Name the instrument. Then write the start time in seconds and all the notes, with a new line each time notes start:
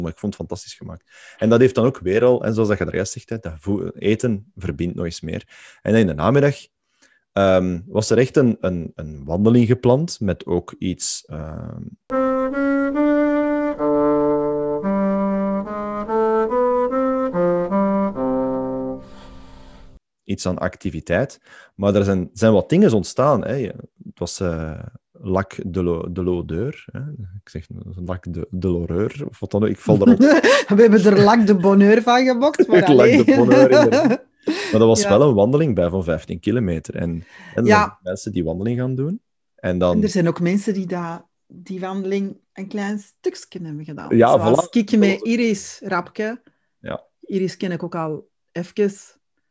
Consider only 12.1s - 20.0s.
bassoon
12.10 C4
12.51 C#4
12.93 D4
13.77 D3
14.81 G3
15.64 G#3
16.06 A3
16.48 B3
16.89 C4
17.32 F3
17.69 G3
18.14 C3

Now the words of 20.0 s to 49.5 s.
iets aan activiteit. Maar er zijn, zijn wat dingen ontstaan. Hè. Het was eh Lac de, lo, de l'Odeur. Hè. Ik zeg Lac de, de l'Horreur. Of wat dan ook. Ik val erop. We hebben er lak de bonheur van gebokt, maar lak de bonheur, inderdaad. Maar dat was Ja. wel een wandeling bij van 15 kilometer. En, en er Ja. zijn mensen die wandeling gaan doen. En dan... En er zijn ook mensen die dat, die wandeling een klein stukje hebben gedaan. Ja, Zoals voilà. ik met Iris Rapke. Ja. Iris ken ik ook al even.